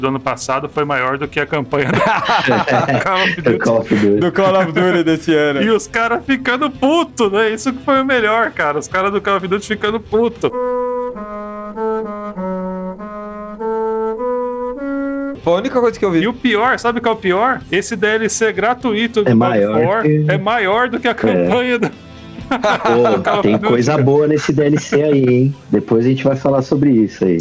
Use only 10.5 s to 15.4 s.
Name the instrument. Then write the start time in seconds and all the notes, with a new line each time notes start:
bassoon
10.50 B3
11.14 G#3
11.74 A3
12.02 G#3
12.35 F#3
12.97 G#3
13.57 A3
14.16 B3
14.75 C#4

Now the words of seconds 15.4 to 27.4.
Foi única coisa que eu vi. E o pior, sabe qual é o pior? Esse DLC gratuito do É God maior of War que- é maior do que a campanha do, Pô, tem coisa boa nesse DLC aí, hein? Depois a gente vai falar sobre isso aí.